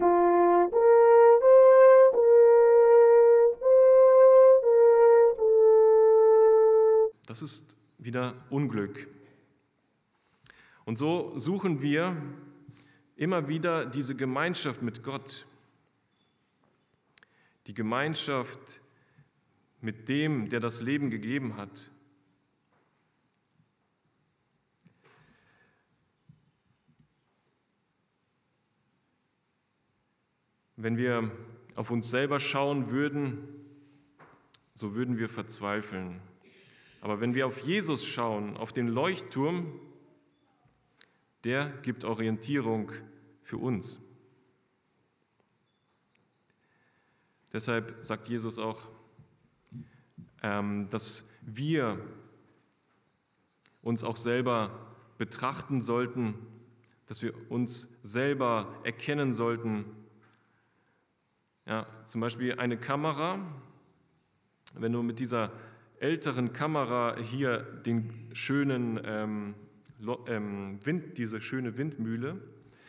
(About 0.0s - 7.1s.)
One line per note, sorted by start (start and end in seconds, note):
0.00 0.71 F4
0.72 1.41 A#4
1.41 2.12 C5
2.13 3.56 A#4
3.61 4.62 C5
4.62 5.34 A#4
5.37 7.12 A4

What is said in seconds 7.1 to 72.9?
das ist wieder Unglück. Und so suchen wir immer wieder diese Gemeinschaft mit Gott, die Gemeinschaft mit dem, der das Leben gegeben hat. Wenn wir auf uns selber schauen würden, so würden wir verzweifeln. Aber wenn wir auf Jesus schauen, auf den Leuchtturm, der gibt Orientierung für uns. Deshalb sagt Jesus auch, ähm, dass wir uns auch selber betrachten sollten, dass wir uns selber erkennen sollten. Ja, zum Beispiel eine Kamera, wenn du mit dieser älteren Kamera hier den schönen ähm, ähm, Wind, diese schöne Windmühle,